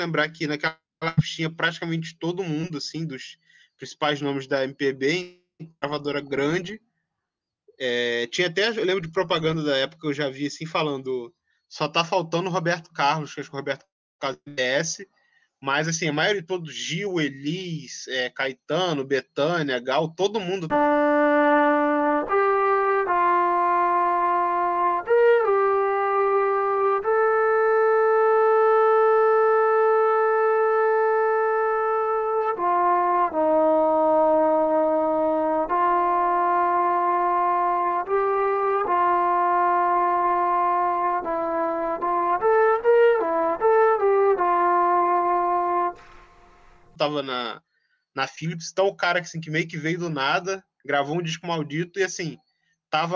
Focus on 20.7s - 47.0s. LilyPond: \new Staff \with { instrumentName = "trombone" } { \time 4/4 \tempo 4 = 76 d'2 g'4 f'4~ | f'4. ais'8 g'2 | a'1~ | a'2. f'4 |
dis'2. f'4~ | f'2 g'4 f'4~ | f'2 e'4 f'8 a'8 | ais'8 e'8 a'8 g'8 f'2 | }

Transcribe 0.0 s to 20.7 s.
lembrar que naquela tinha praticamente todo mundo, assim, dos principais nomes da MPB, gravadora grande. É, tinha até, eu lembro de propaganda da época, eu já vi assim, falando, só tá faltando o Roberto Carlos, que acho que o Roberto Carlos é DS, mas assim, a maioria de todos, Gil, Elis, é, Caetano, Betânia, Gal, todo mundo